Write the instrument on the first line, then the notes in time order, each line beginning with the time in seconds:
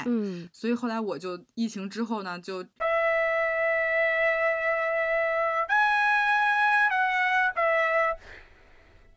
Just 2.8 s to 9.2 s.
trumpet
2.80 E5
5.68 G#5
6.90 F#5
7.56 E5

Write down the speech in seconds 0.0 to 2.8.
嗯，所以后来我就疫情之后呢，就